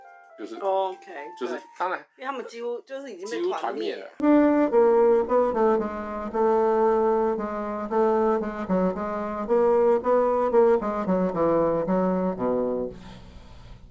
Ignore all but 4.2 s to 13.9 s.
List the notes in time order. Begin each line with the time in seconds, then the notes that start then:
4.20 D4
4.71 A#3
5.28 B3
5.53 A3
5.78 G#3
6.32 A3
7.37 G#3
7.89 A3
8.40 G#3
8.68 F#3
8.94 G#3
9.47 A#3
10.03 B3
10.51 A#3
10.80 G#3
11.06 F#3
11.33 E3
11.86 F#3
12.36 B2